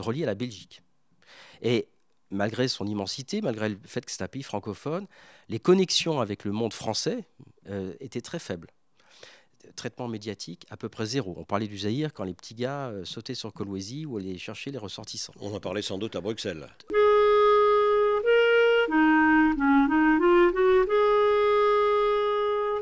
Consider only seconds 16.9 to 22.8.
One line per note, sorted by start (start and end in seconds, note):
16.90 18.22 G#4
18.22 18.88 A#4
18.88 19.54 D#4
19.55 19.87 C#4
19.87 20.18 D#4
20.18 20.51 F4
20.52 20.85 F#4
20.86 22.81 G#4